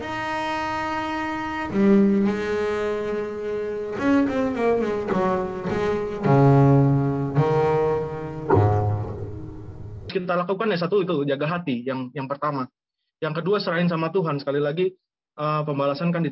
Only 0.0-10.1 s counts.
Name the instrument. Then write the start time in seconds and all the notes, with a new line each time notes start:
double bass
0.00 D#4
1.70 G3
2.27 G#3
3.98 C#4
4.28 C4
4.55 A#3
4.81 G#3
5.11 F#3
5.69 G#3
6.25 C#3
7.37 D#3
8.53 G#2